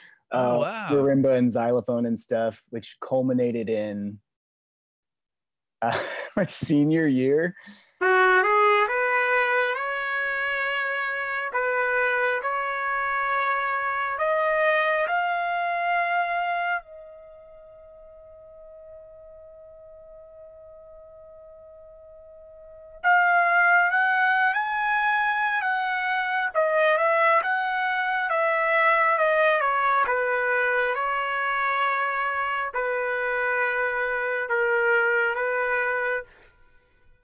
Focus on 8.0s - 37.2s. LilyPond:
\new Staff \with { instrumentName = "trumpet" } { \time 4/4 \tempo 4 = 68 fis'8 gis'8 b'4 cis''2 | b'4 cis''2 dis''4 | f''2 dis''2~ | dis''1~ |
dis''4 f''4 fis''8. gis''4~ gis''16 | fis''4 dis''8 e''8 fis''4 e''4 | dis''8 cis''8 b'4 cis''2 | b'2 ais'4 b'4 | }